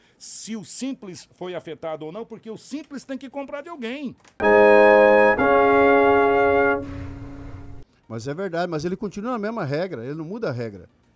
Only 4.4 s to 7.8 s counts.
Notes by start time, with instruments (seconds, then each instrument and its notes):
4.40 tuba G#3, trombone D#4, horn C5, trumpet G#5
5.37 tuba C#4, trombone C#4, horn G#4, trumpet F5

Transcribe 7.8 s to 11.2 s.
Mas é verdade, mas ele continua na mesma regra, ele não muda a regra.